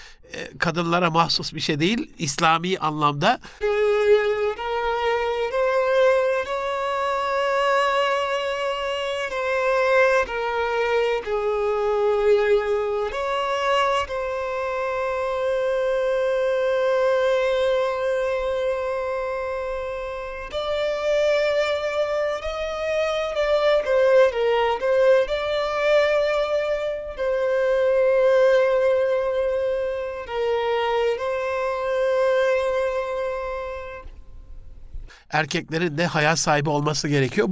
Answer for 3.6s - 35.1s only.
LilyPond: \new Staff \with { instrumentName = "violin" } { \time 4/4 \tempo 4 = 63 gis'4 ais'4 c''4 cis''4~ | cis''2 c''4 ais'4 | gis'2 cis''4 c''4~ | c''1~ |
c''4.~ c''16 d''2 dis''16~ | dis''8. d''8 c''8 ais'8 c''8 d''4~ d''16~ | d''8. c''2.~ c''16 | ais'4 c''2. | }